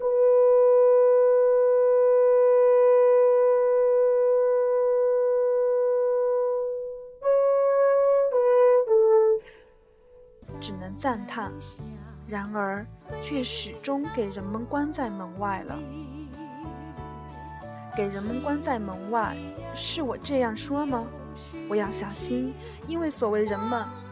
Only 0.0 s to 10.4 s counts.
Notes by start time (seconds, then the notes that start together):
0.00 B4
7.21 C#5
8.31 B4
8.86 A4